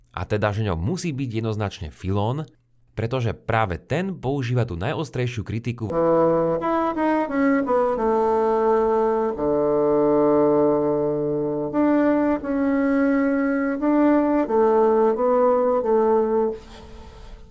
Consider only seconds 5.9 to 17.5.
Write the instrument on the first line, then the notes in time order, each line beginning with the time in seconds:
bassoon
5.90 E3
6.60 E4
6.95 D#4
7.28 C#4
7.65 B3
7.96 A3
9.36 D3
11.71 D4
12.42 C#4
13.79 D4
14.47 A3
15.15 B3
15.82 A3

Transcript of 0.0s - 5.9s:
A teda, že ňou musí byť jednoznačne Filón, pretože práve ten používa tú najostrejšiu kritiku